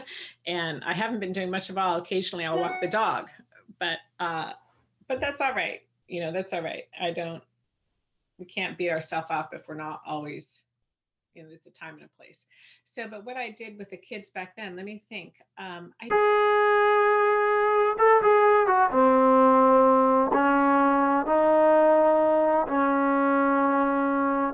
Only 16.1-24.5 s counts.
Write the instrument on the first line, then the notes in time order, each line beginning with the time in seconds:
trombone
16.10 G#4
17.98 A4
18.22 G#4
18.66 F#4
18.90 C4
20.33 C#4
21.26 D#4
22.67 C#4